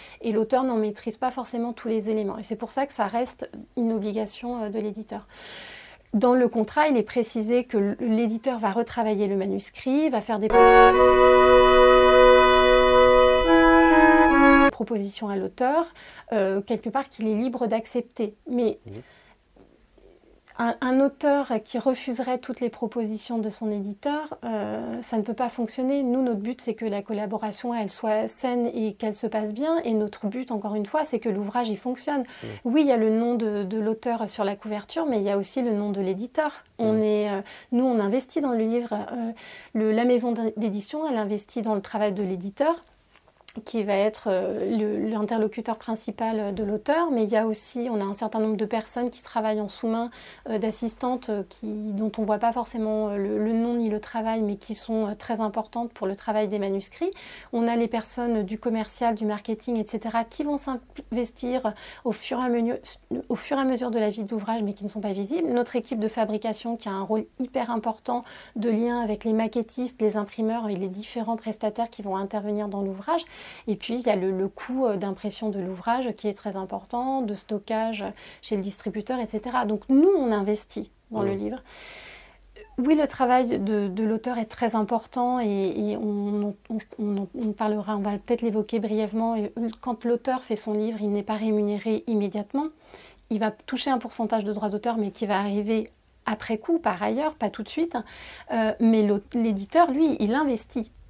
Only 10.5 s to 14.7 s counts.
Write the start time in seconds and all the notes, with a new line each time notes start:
10.50 A#3 F#4 C#5 F#5
10.91 B3 B4 D#5
13.43 E4 G#5
13.89 D#4
14.29 C#4 C#5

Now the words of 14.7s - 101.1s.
propositions à l'auteur, euh, quelque part qu'il est libre d'accepter. Mais un, auteur qui refuserait toutes les propositions de son éditeur, euh, ça ne peut pas fonctionner. Nous, notre but, c'est que la collaboration, elle soit saine et qu'elle se passe bien. Et notre but, encore une fois, c'est que l'ouvrage, il fonctionne. Oui, il y a le nom de, l'auteur sur la couverture, mais il y a aussi le nom de l'éditeur. On est, euh, nous, on investit dans le livre. Euh, le, la maison d'édition, elle investit dans le travail de l'éditeur qui va être euh, l'interlocuteur principal de l'auteur, mais il y a aussi, on a un certain nombre de personnes qui travaillent en sous-main, euh, d'assistantes euh, dont on ne voit pas forcément le, nom ni le travail, mais qui sont très importantes pour le travail des manuscrits. On a les personnes du commercial, du marketing, etc., qui vont s'investir au, fur et au fur et à mesure de la vie d'ouvrage, mais qui ne sont pas visibles. Notre équipe de fabrication qui a un rôle hyper important de lien avec les maquettistes, les imprimeurs et les différents prestataires qui vont intervenir dans l'ouvrage. Et puis, il y a le, coût euh, d'impression de l'ouvrage qui est très important, de stockage chez le distributeur, etc. Donc, nous, on investit dans le livre. Oui, le travail de, l'auteur est très important et, on, parlera, on va peut-être l'évoquer brièvement. Quand l'auteur fait son livre, il n'est pas rémunéré immédiatement. Il va toucher un pourcentage de droits d'auteur, mais qui va arriver après coup, par ailleurs, pas tout de suite. Euh, mais l'éditeur, lui, il investit